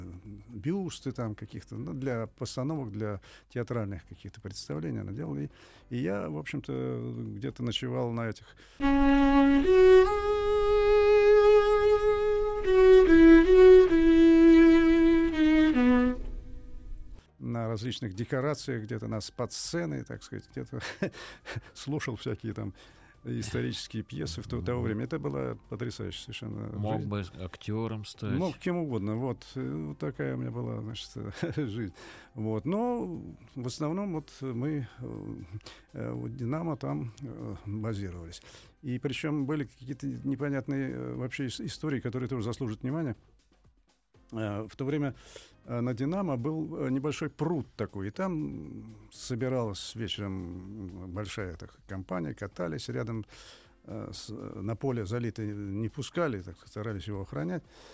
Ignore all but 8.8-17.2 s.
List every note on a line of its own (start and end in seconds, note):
8.80 9.63 C#4
9.64 10.05 F#4
10.05 12.63 G#4
12.64 13.05 F#4
13.06 13.45 E4
13.45 13.86 F#4
13.89 15.32 E4
15.32 15.73 D#4
15.73 16.14 B3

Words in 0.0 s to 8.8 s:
бюсты там каких-то ну, для постановок для театральных каких-то представлений она делала и, и я в общем-то где-то ночевал на этих